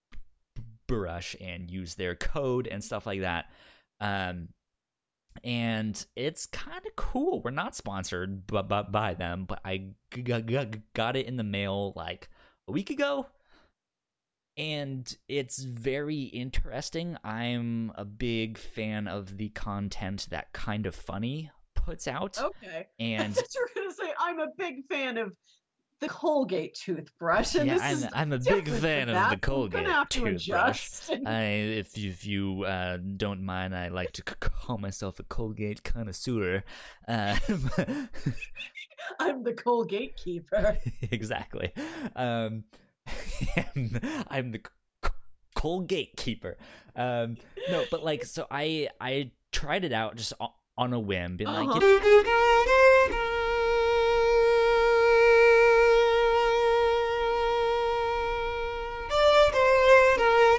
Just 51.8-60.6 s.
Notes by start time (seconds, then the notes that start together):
51.80 G4
52.03 G#4
52.24 A#4
52.66 C5
53.11 A#4
59.09 D5
59.53 C5
60.17 A#4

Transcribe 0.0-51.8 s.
and use their code and stuff like that. Um, and it's kind of cool. We're not sponsored b- b- by them, but I g- g- g- got it in the mail like a week ago. And it's very interesting. I'm a big fan of the content that Kind of Funny puts out. Okay. And were gonna say I'm a big fan of the Colgate toothbrush, and yeah, this I'm, is I'm a big fan of the Colgate have to toothbrush. I, if you, if you uh, don't mind, I like to call myself a Colgate connoisseur. Um, I'm the Colgate keeper. exactly. Um, I'm, the Colgate keeper. Um, no, but like, so I I tried it out just on a whim, being like, you Uh-huh.